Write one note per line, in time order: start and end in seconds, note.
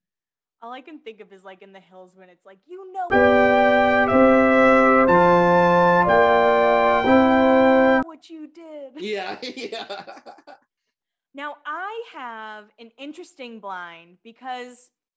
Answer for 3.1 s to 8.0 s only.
3.10 4.10 B3
3.10 5.07 G4
3.10 4.10 D5
3.10 4.07 G5
4.07 5.08 C4
4.07 6.04 C5
4.07 5.05 E5
5.07 6.06 F3
5.07 7.04 F4
5.07 6.05 A5
6.04 7.05 A#3
6.04 7.03 D5
6.04 8.03 G5
7.03 8.03 C4
7.03 8.03 E4
7.03 8.02 C5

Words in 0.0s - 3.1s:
All I can think of is like in the hills when it's like, you know